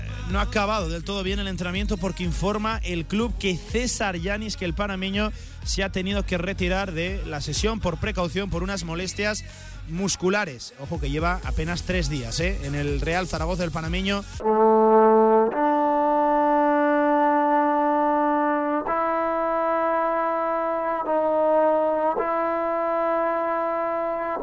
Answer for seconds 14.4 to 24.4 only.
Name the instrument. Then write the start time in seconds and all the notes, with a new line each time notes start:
trombone
14.40 A3
15.52 D4
18.87 E4
21.05 D#4
22.18 E4